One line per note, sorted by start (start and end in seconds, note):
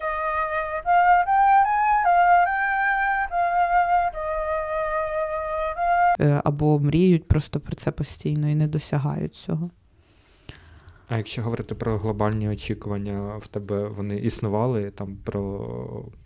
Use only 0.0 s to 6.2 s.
0.00 0.82 D#5
0.84 1.25 F5
1.25 1.64 G5
1.64 2.04 G#5
2.04 2.45 F5
2.45 3.27 G5
3.30 4.12 F5
4.12 5.75 D#5
5.75 6.15 F5